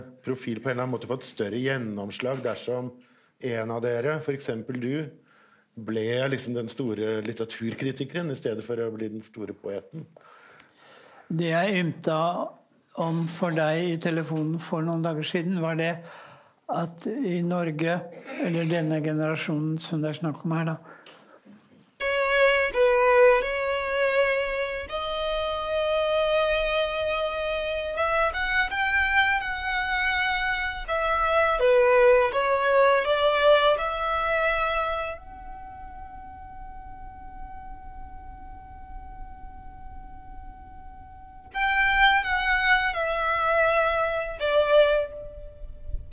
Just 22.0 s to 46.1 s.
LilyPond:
\new Staff \with { instrumentName = "violin" } { \time 4/4 \tempo 4 = 83 cis''4 b'4 cis''2 | dis''1~ | dis''16 e''8 fis''8 g''4 fis''4.~ fis''16~ | fis''16 e''4 b'4 cis''4 d''8.~ |
d''16 e''2 fis''4.~ fis''16~ | fis''1~ | fis''2. g''4 | fis''4 e''2 d''4 | }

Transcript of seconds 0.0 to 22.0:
profil på en eller annen måte fått større gjennomslag dersom en av dere, f.eks. du, ble liksom den store litteraturkritikeren i stedet for å bli den store poeten? Det jeg ymta om for deg i telefonen for noen dager siden, var det at i Norge, eller denne generasjonen som det er snakk om her, da